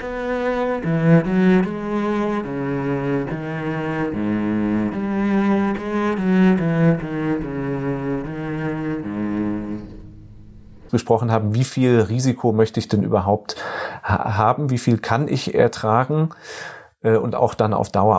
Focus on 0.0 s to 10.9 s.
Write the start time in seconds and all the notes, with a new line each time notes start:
0.00 B3
0.84 E3
1.24 F#3
1.63 G#3
2.44 C#3
3.30 D#3
4.13 G#2
4.92 G3
5.77 G#3
6.17 F#3
6.58 E3
7.00 D#3
7.42 C#3
8.24 D#3
9.03 G#2